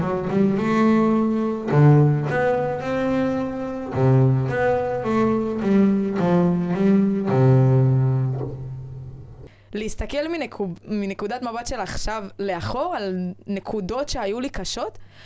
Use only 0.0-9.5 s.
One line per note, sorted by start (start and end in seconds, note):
0.00 0.28 F#3
0.29 0.57 G3
0.57 1.69 A3
1.71 2.27 D3
2.29 2.80 B3
2.80 3.93 C4
3.93 4.48 C3
4.48 5.04 B3
5.04 5.60 A3
5.61 6.17 G3
6.19 6.73 F3
6.73 7.28 G3
7.28 8.40 C3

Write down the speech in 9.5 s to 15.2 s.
להסתכל מנקוד, מנקודת מבט של עכשיו לאחור, על נקודות שהיו לי קשות,